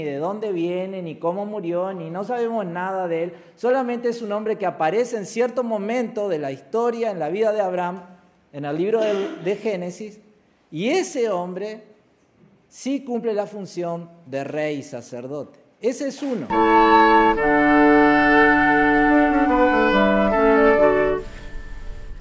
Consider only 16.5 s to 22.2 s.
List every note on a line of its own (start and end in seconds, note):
16.50 17.35 A3
16.50 17.36 E4
16.50 17.35 C#5
16.50 17.35 A5
17.35 19.05 D3
17.35 20.33 D4
17.35 19.48 A4
17.35 19.93 F#5
19.09 19.30 D4
19.30 19.46 C#4
19.46 19.68 B3
19.46 20.31 B4
19.71 19.91 A3
19.91 20.34 G3
19.91 20.55 E5
20.31 20.75 A3
20.31 20.75 C#4
20.31 21.16 A4
20.55 21.19 D5
20.75 21.18 D3
20.75 21.20 F#4